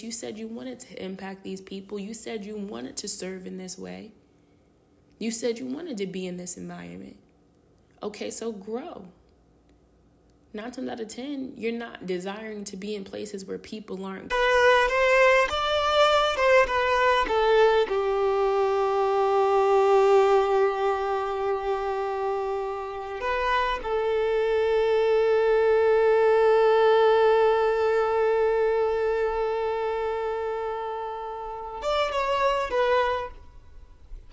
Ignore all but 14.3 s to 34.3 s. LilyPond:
\new Staff \with { instrumentName = "violin" } { \time 4/4 \tempo 4 = 101 b'4 c''4 d''4. c''8 | b'4 a'4 g'2~ | g'1~ | g'2. b'4 |
a'1~ | a'1~ | a'1~ | a'4. d''8 cis''4 b'4 | }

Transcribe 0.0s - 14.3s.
You said you wanted to impact these people. You said you wanted to serve in this way. You said you wanted to be in this environment. Okay, so grow. Nine times out of 10, you're not desiring to be in places where people aren't